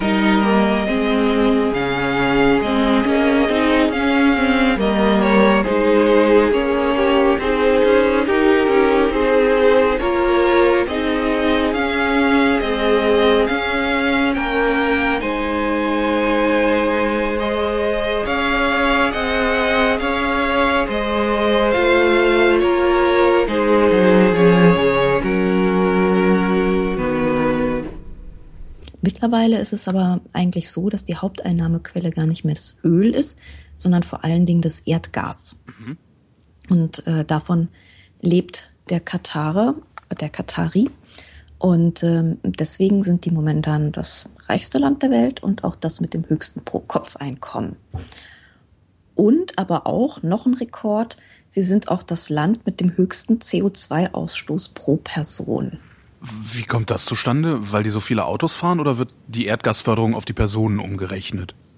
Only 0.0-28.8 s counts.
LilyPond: <<
  \new Staff \with { instrumentName = "violin" } { \time 4/4 \tempo 4 = 69 dis''2 f''4 dis''4~ | dis''8 f''4 dis''8 cis''8 c''4 cis''8~ | cis''8 c''4 ais'4 c''4 cis''8~ | cis''8 dis''4 f''4 dis''4 f''8~ |
f''8 g''4 gis''2~ gis''8 | dis''4 f''4 fis''4 f''4 | dis''4 f''4 cis''4 c''4 | cis''4 ais'2 b'4 | }
  \new Staff \with { instrumentName = "violin" } { \time 4/4 ais'4 gis'2.~ | gis'4. ais'4 gis'4. | g'8 gis'4 g'4 gis'4 ais'8~ | ais'8 gis'2.~ gis'8~ |
gis'8 ais'4 c''2~ c''8~ | c''4 cis''4 dis''4 cis''4 | c''2 ais'4 gis'4~ | gis'4 fis'2. | }
  \new Staff \with { instrumentName = "viola" } { \time 4/4 dis'8 ais8 c'4 cis'4 c'8 cis'8 | dis'8 cis'8 c'8 ais4 dis'4 cis'8~ | cis'8 dis'2. f'8~ | f'8 dis'4 cis'4 gis4 cis'8~ |
cis'4. dis'2~ dis'8 | gis'1~ | gis'4 f'2 dis'4 | cis'2. b4 | }
  \new Staff \with { instrumentName = "cello" } { \time 4/4 g4 gis4 cis4 gis8 ais8 | c'8 cis'4 g4 gis4 ais8~ | ais8 c'8 cis'8 dis'8 cis'8 c'4 ais8~ | ais8 c'4 cis'4 c'4 cis'8~ |
cis'8 ais4 gis2~ gis8~ | gis4 cis'4 c'4 cis'4 | gis4 a4 ais4 gis8 fis8 | f8 cis8 fis2 dis4 | }
>>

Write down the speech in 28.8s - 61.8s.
mittlerweile ist es aber eigentlich so, dass die Haupteinnahmequelle gar nicht mehr das Öl ist, sondern vor allen Dingen das Erdgas. Und äh, davon lebt der Katarer, der Katari. Und ähm, deswegen sind die momentan das reichste Land der Welt und auch das mit dem höchsten Pro-Kopf-Einkommen. Und aber auch noch ein Rekord, sie sind auch das Land mit dem höchsten CO2-Ausstoß pro Person. Wie kommt das zustande? Weil die so viele Autos fahren oder wird die Erdgasförderung auf die Personen umgerechnet?